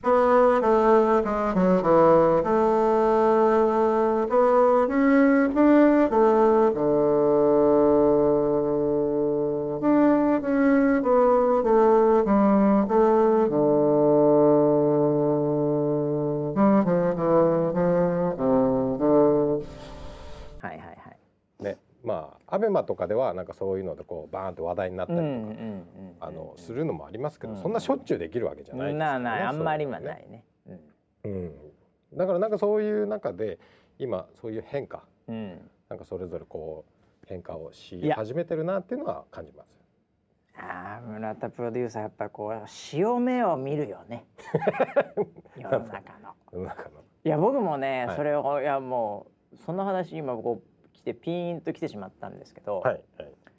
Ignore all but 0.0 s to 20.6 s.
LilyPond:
\new Staff \with { instrumentName = "bassoon" } { \time 4/4 \tempo 4 = 98 b4 a4 gis8 fis8 e4 | a2. b4 | cis'4 d'4 a4 d4~ | d1 |
d'4 cis'4 b4 a4 | g4 a4 d2~ | d2. g8 f8 | e4 f4 c4 d4 | }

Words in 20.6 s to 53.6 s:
はいはいはい。ねまあアベマとかではなんかそういうのでこうバーンと話題になったりとか、あのするのもありますけど、そんなしょっちゅうできるわけじゃないですか、ね、なあんまりはないね。う。ん、だからなんかそういう中で今そういう変化、うん、なんかそれぞれこう変化をし始めてるなっていうのは感じます。ああ村田プロデューサーやっぱりこう潮目を見るよね。世の中の。世の中の。いや僕もね、はい、それをいやもうその話今こう来てピーンと来てしまったんですけど、はいはい、